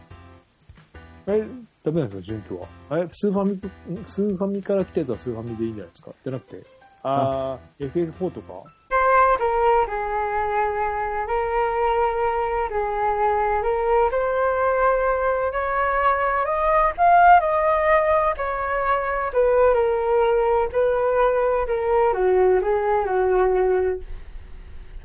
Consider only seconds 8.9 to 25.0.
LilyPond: \new Staff \with { instrumentName = "flute" } { \time 4/4 \tempo 4 = 127 c''4 ais'4 gis'2~ | gis'4 ais'2. | gis'2 ais'4 c''4~ | c''2 cis''2 |
dis''4 f''4 dis''2 | cis''2 b'4 ais'4~ | ais'4 b'2 ais'4 | fis'4 gis'4 fis'2 | }